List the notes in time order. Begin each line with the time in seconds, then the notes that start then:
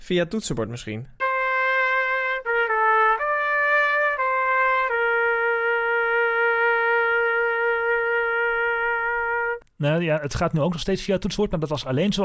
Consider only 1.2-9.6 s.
1.20 C5
2.45 A#4
2.68 A4
3.18 D5
4.18 C5
4.89 A#4